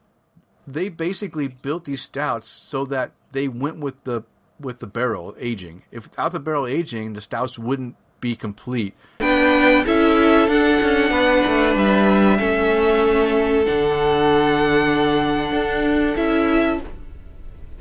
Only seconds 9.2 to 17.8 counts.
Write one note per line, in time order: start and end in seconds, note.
9.20 9.85 B3
9.20 9.84 D4
9.20 9.83 B4
9.20 9.84 G5
9.85 10.48 C#4
9.85 10.49 E4
9.85 11.11 A4
9.85 10.49 E5
10.48 10.79 D4
10.48 12.38 D4
10.48 11.75 F#5
10.81 11.10 C#4
11.10 11.42 B3
11.10 12.37 B4
11.46 11.75 A3
11.75 12.38 G3
11.75 13.65 E5
12.38 13.66 A3
12.38 13.64 C#4
12.38 16.81 A4
13.65 15.51 D3
13.65 16.15 D4
13.65 16.16 F#5
15.51 16.15 D4
16.15 16.80 C#4
16.15 16.79 E4
16.15 16.79 E5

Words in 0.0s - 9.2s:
They basically built these stouts so that they went with the with the barrel aging. If without the barrel aging, the stouts wouldn't be complete,